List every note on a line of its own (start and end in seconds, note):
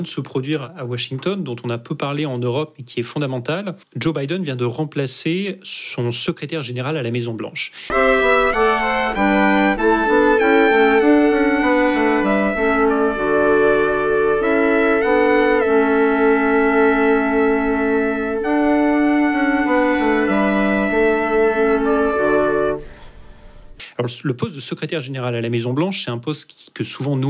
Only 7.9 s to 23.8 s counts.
7.90 8.21 C4
7.90 8.53 G4
7.90 8.20 C5
7.90 8.52 E5
8.20 8.52 B3
8.20 8.51 E5
8.52 9.14 A3
8.52 9.16 A4
8.52 8.81 D5
8.52 9.14 F#5
8.81 9.12 C5
9.14 9.76 G3
9.14 9.76 D4
9.14 9.76 B4
9.14 9.76 G5
9.76 10.07 A3
9.76 10.05 E4
9.76 11.62 A4
9.76 10.39 A5
10.05 10.39 B3
10.05 10.36 D4
10.39 10.70 C#4
10.39 10.70 E4
10.39 11.00 G5
10.70 11.00 A3
10.70 11.01 C#4
11.00 11.30 D4
11.00 12.54 D4
11.00 12.24 F#5
11.30 11.61 C#4
11.61 11.92 B3
11.61 12.54 B4
11.93 12.22 A3
12.22 12.53 G3
12.22 12.86 E5
12.54 13.16 A3
12.54 13.15 C#4
12.54 19.66 A4
12.89 14.42 D5
13.15 14.39 D3
13.15 14.38 F#4
14.38 15.01 C#4
14.38 15.00 E4
14.38 15.01 E5
15.01 15.65 B3
15.01 15.62 D4
15.01 15.60 F#5
15.60 18.42 A3
15.60 18.41 C#4
15.60 18.38 E5
18.41 21.50 D4
18.41 19.31 D4
18.41 20.27 F#5
19.31 19.62 C#4
19.65 19.96 B3
19.65 20.89 B4
19.99 20.28 A3
20.27 20.89 G3
20.27 21.82 E5
20.90 22.13 A3
20.90 22.76 A4
21.53 22.14 C#4
21.85 22.77 D5
22.14 22.80 D3
22.14 22.76 F#4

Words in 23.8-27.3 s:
Alors, le poste de secrétaire général à la Maison-Blanche, c'est un poste que souvent nous,